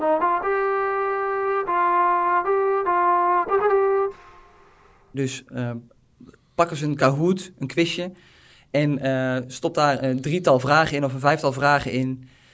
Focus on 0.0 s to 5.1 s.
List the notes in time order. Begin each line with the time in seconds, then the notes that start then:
0.00 D#4
0.20 F4
0.42 G4
1.66 F4
2.45 G4
2.85 F4
3.49 G4
3.61 G#4
3.69 G4